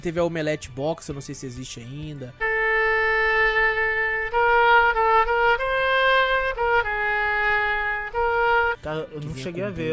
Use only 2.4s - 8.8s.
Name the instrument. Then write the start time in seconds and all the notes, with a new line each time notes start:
oboe
2.40 A4
4.31 A#4
4.94 A4
5.26 A#4
5.58 C5
6.56 A#4
6.83 G#4
8.13 A#4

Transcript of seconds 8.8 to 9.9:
Cara, eu não cheguei a ver.